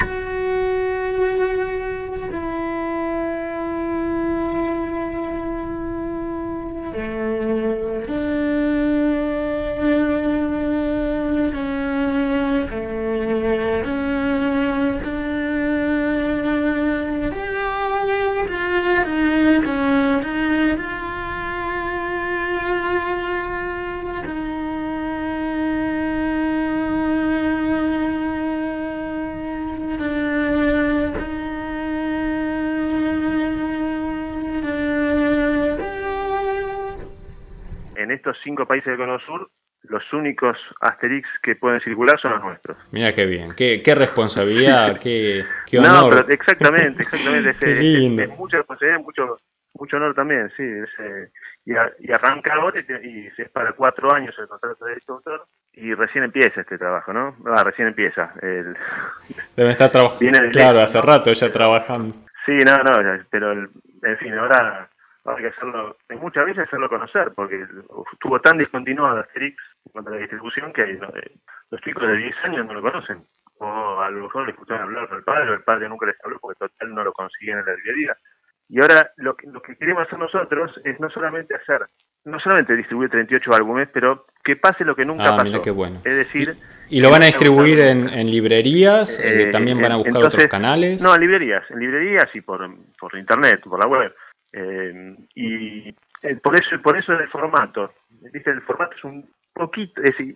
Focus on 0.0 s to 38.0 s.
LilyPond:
\new Staff \with { instrumentName = "cello" } { \time 4/4 \tempo 4 = 52 fis'2 e'2~ | e'2 a4 d'4~ | d'2 cis'4 a4 | cis'4 d'2 g'4 |
f'8 dis'8 cis'8 dis'8 f'2~ | f'4 dis'2.~ | dis'2 d'4 dis'4~ | dis'2 d'4 g'4 | }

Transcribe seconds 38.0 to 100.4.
en estos cinco países del Cono Sur los únicos Asterix que pueden circular son los nuestros. Mira qué bien, qué, qué responsabilidad, qué, qué, honor. No, pero exactamente, exactamente. Es, mucha responsabilidad, mucho, mucho honor también, sí. Eh, y, arranca ahora y, es para cuatro años el contrato de este autor y recién empieza este trabajo, ¿no? Ah, recién empieza. El, Debe estar trabajando, claro, hace rato ya trabajando. Sí, no, no, pero en fin, ahora hay que hacerlo, en muchas veces hacerlo conocer, porque estuvo tan discontinuado Asterix en cuanto a la distribución que eh, los chicos de 10 años no lo conocen. O a lo mejor le escucharon hablar al padre, o el padre nunca les habló porque total no lo consiguen en la librería. Y ahora lo que, lo que queremos hacer nosotros es no solamente hacer, no solamente distribuir 38 álbumes, pero que pase lo que nunca ah, pasó. qué bueno. Es decir... ¿Y, lo van a distribuir en, librerías? Eh, ¿También van a buscar otros canales? No, en librerías, en librerías y por, por internet, por la web. Eh, y eh, por eso por eso el formato. ¿Viste? El formato es un poquito, es